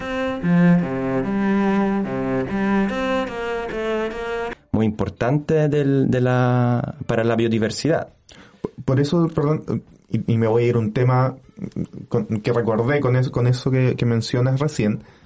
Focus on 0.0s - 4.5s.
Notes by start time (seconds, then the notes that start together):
0.00 C4
0.42 F3
0.82 C3
1.23 G3
2.04 C3
2.50 G3
2.89 C4
3.27 A#3
3.71 A3
4.11 A#3